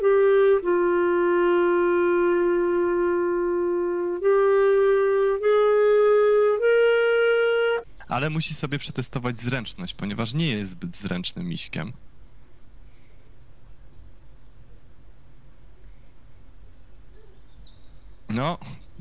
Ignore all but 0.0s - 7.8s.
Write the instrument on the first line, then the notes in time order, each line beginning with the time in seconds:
clarinet
0.00 G4
0.62 F4
4.21 G4
5.39 G#4
6.58 A#4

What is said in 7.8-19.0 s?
ale musi sobie przetestować zręczność, ponieważ nie jest zbyt zręcznym miśkiem. No,